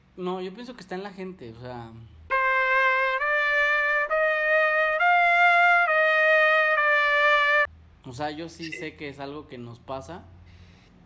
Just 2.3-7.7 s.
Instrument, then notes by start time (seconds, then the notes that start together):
trumpet
2.30 C5
3.19 D5
4.09 D#5
4.99 F5
5.87 D#5
6.76 D5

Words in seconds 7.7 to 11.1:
o sea, yo sí, sé que es algo que nos pasa,